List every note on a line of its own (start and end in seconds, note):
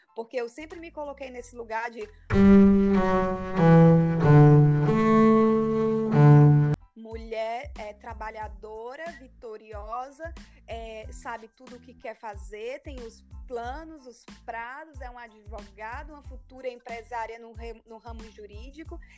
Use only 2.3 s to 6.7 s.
2.31 2.95 G3
2.95 3.58 F#3
3.58 4.21 E3
4.23 4.86 D3
4.86 6.13 A3
6.13 6.74 D3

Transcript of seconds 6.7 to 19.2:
mulher é, trabalhadora, vitoriosa, é, sabe tudo o que quer fazer, tem os planos, os prazos, é um advogado, uma futura empresária no, no ramo jurídico.